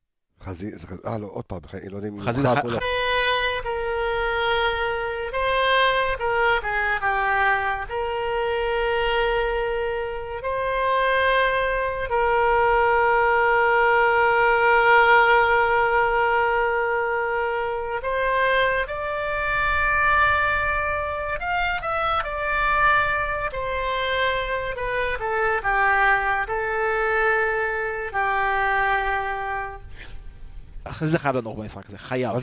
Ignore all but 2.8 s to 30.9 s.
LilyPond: \new Staff \with { instrumentName = "oboe" } { \time 4/4 \tempo 4 = 71 b'4 ais'2 c''4 | ais'8 gis'8 g'4 ais'2~ | ais'4 c''2 ais'4~ | ais'1~ |
ais'2 c''4 d''4~ | d''2 f''8 e''8 d''4~ | d''8 c''4. b'8 a'8 g'4 | a'2 g'2 | }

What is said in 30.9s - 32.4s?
חזיזה חייב לנוח במשחק הזה, חייב.